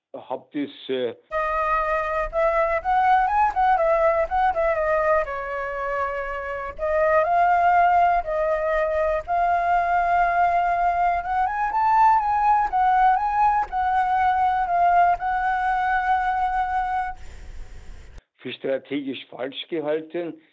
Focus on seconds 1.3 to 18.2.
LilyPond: \new Staff \with { instrumentName = "flute" } { \time 4/4 \tempo 4 = 121 dis''2 e''4 fis''4 | gis''8 fis''8 e''4 fis''8 e''8 dis''4 | cis''2. dis''4 | f''2 dis''2 |
f''1 | fis''8 gis''8 a''4 gis''4 fis''4 | gis''4 fis''2 f''4 | fis''1 | }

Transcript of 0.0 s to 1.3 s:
habe das äh,